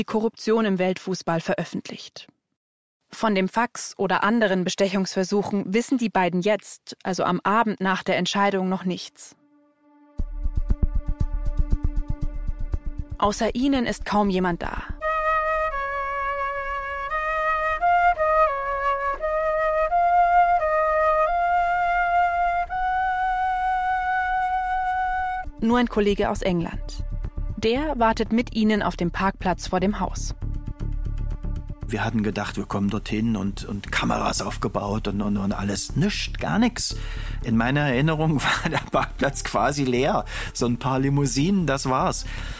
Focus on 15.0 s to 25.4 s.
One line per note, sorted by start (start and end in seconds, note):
15.00 15.70 D#5
15.70 17.09 C#5
17.09 17.79 D#5
17.79 18.14 F5
18.16 18.46 D#5
18.46 19.16 C#5
19.19 19.89 D#5
19.89 20.59 F5
20.59 21.26 D#5
21.26 22.66 F5
22.68 25.44 F#5